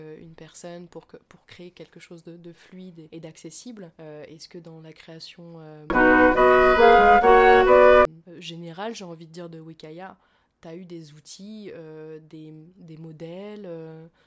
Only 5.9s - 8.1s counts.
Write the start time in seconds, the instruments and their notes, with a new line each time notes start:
5.90 bassoon B2, clarinet D#4, oboe F#4, flute B4
6.33 bassoon B3, clarinet F#4, oboe B4, flute D#5
6.76 bassoon A#3, clarinet G#4, flute F5
6.98 bassoon G#3
7.20 bassoon A#3, clarinet F#4, oboe C#5, flute F#5
7.65 bassoon B3, oboe B4, flute D5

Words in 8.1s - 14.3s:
générale, j'ai envie de dire, de Wikaya, tu as eu des outils, des, des, modèles,